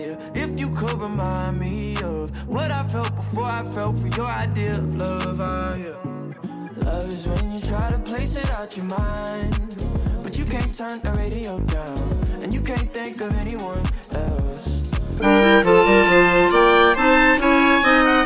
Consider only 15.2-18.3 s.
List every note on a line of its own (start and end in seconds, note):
15.20 15.63 G3
15.20 15.40 D4
15.20 15.64 A#4
15.20 15.65 G5
15.40 15.62 E4
15.63 15.84 F3
15.63 16.94 F4
15.63 15.86 A4
15.63 16.53 A5
15.85 16.07 G3
15.85 16.08 A#4
16.07 16.50 F3
16.07 16.51 C5
16.51 16.95 A#3
16.51 16.94 D5
16.51 16.96 G5
16.94 17.37 C4
16.94 17.39 D#4
16.94 17.38 C5
16.94 17.40 A5
17.37 17.80 C#4
17.37 17.82 E4
17.37 17.84 C#5
17.37 18.05 G#5
17.82 18.26 C4
17.82 18.26 D#4
17.82 18.26 D#5
18.05 18.26 F#5